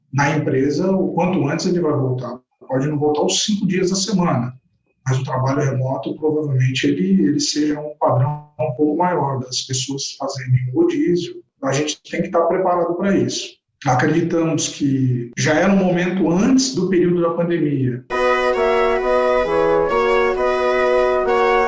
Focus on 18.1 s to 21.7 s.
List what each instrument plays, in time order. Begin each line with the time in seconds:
18.10 bassoon B3, horn F#4, viola B4, flute D#5
18.54 bassoon A#3, viola C#5, flute E5
18.97 bassoon B3, viola B4, flute D#5
19.44 bassoon E3, horn G#4, flute C#5
19.89 bassoon A#3, horn F#4, viola C#5
20.35 bassoon B3, viola B4, flute D#5
21.24 bassoon A#3, viola C#5, flute F#5